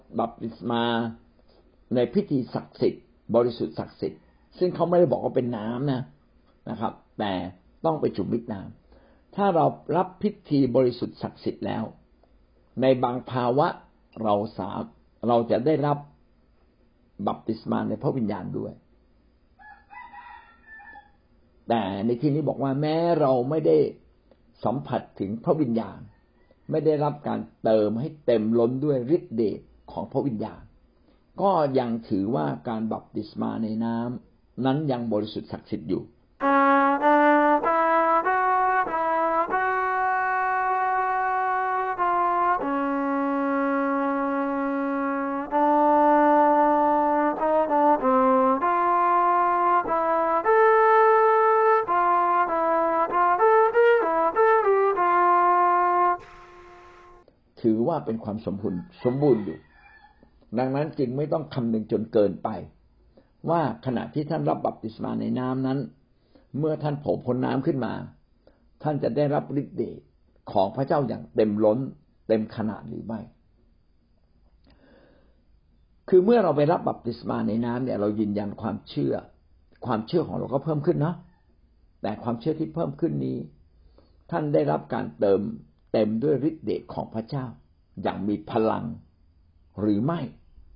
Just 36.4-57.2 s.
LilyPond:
\new Staff \with { instrumentName = "trombone" } { \time 4/4 \tempo 4 = 97 cis'4 d'4 e'4 fis'4 | e'4 fis'2.~ | fis'4 f'4 cis'2~ | cis'2~ cis'8. d'4~ d'16~ |
d'4.~ d'16 dis'8 d'8 c'4 f'16~ | f'4.~ f'16 e'4 a'4~ a'16~ | a'4 f'4 e'4 f'8 a'8 | ais'8 e'8 a'8 g'8 f'2 | }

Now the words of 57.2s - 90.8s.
ถือว่าเป็นความสมบูรณ์สมบูรณ์อยู่ดังนั้นจึงไม่ต้องคำนึงจนเกินไปว่าขณะที่ท่านรับบัพติศมาในน้ำนั้นเมื่อท่านโผล่พ้นน้ำขึ้นมาท่านจะได้รับฤทธิ์เดชของพระเจ้าอย่างเต็มล้นเต็มขนาดหรือไม่คือเมื่อเราไปรับบัพติศมาในน้ำเนี่ย เรายืนยันความเชื่อความเชื่อของเราก็เพิ่มขึ้นเนาะแต่ความเชื่อที่เพิ่มขึ้นนี้ท่านได้รับการเติมเต็มด้วยฤทธิ์เดชของพระเจ้าอย่างมีพลังหรือไม่